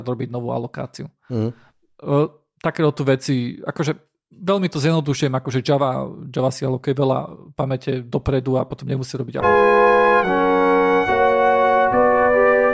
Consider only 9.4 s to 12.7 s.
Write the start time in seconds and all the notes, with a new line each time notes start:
9.40 G#3 F4 B4 G#5
10.22 F#3 C#4 A#4 F#5
11.07 A#3 F#4 C#5
11.91 B3 B4 D5
12.32 G4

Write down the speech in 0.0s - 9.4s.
robiť novú alokáciu. Mm. Takéto tu veci, akože veľmi to zjednodušujem, akože Java, Java si alokuje veľa pamäte dopredu a potom nemusí robiť